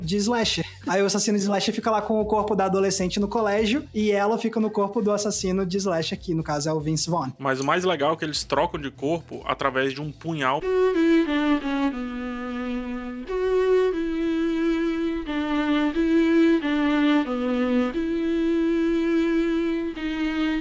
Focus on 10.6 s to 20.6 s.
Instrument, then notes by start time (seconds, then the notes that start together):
viola
10.62 F#4
10.94 E4
11.26 D4
11.62 C#4
11.91 B3
13.28 F#4
13.92 E4
15.26 D4
15.94 E4
16.61 D4
17.25 B3
17.94 E4
19.96 D#4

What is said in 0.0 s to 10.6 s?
de slasher. Aí o assassino de slasher fica lá com o corpo da adolescente no colégio e ela fica no corpo do assassino de slasher, que no caso é o Vince Vaughn. Mas o mais legal é que eles trocam de corpo através de um punhal